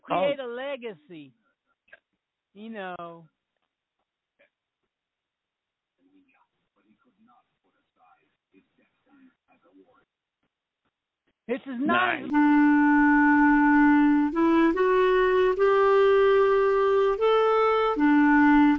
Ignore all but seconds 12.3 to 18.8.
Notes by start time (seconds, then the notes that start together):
12.30 D4
14.32 E4
14.73 F#4
15.56 G4
17.18 A4
17.96 D4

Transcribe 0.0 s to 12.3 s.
create a legacy. You know. This is not his Nice.